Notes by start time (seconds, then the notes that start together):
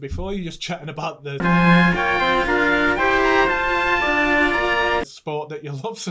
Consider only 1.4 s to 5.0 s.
1.40 F3 F4 C5 G#5
1.95 A#3 C#5 G5
2.19 C4 C5
2.46 D4 A#4 F5
2.95 E4 G4 C5 G5
3.23 A#5
3.46 F4 A5
4.00 D4 D5
4.52 A#3 A#5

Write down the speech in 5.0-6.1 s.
sport that you love, so